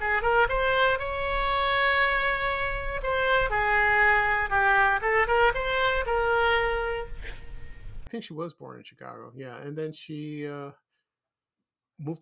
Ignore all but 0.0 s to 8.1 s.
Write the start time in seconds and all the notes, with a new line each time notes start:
0.00 G#4
0.22 A#4
0.49 C5
0.99 C#5
3.03 C5
3.50 G#4
4.49 G4
5.01 A4
5.27 A#4
5.54 C5
6.06 A#4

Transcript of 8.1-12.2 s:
think she was born in Chicago. Yeah, and then she uh, moved